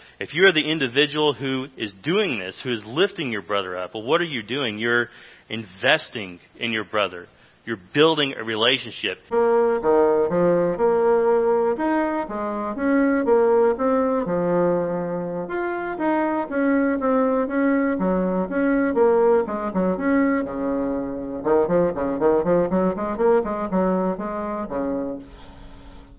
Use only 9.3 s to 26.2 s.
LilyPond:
\new Staff \with { instrumentName = "bassoon" } { \time 4/4 \tempo 4 = 121 ais4 dis4 f4 ais4~ | ais4 dis'4 gis4 cis'4 | ais4 c'4 f2~ | f8 f'4 dis'4 cis'4 c'8~ |
c'8 cis'4 fis4 cis'4 ais8~ | ais8 gis8 fis8 cis'4 cis4.~ | cis8 dis8 f8 cis8 dis8 f8 fis8 gis8 | ais8 gis8 fis4 gis4 cis4 | }